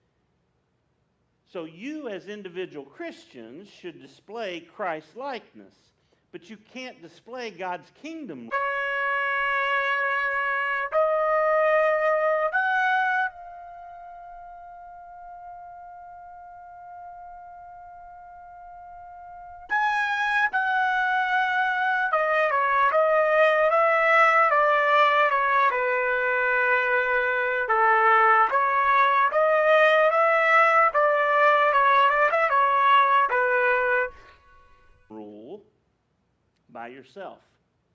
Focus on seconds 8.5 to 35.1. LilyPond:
\new Staff \with { instrumentName = "trumpet" } { \time 4/4 \tempo 4 = 75 cis''2. dis''4~ | dis''4 fis''4 f''2~ | f''1~ | f''2 gis''4 fis''4~ |
fis''4 dis''8 cis''8 dis''4 e''4 | d''4 cis''8 b'2~ b'8 | a'4 cis''4 dis''4 e''4 | d''4 cis''8 d''16 e''16 cis''4 b'4 | }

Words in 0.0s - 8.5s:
So you, as individual Christians, should display Christ likeness. But you can't display God's kingdom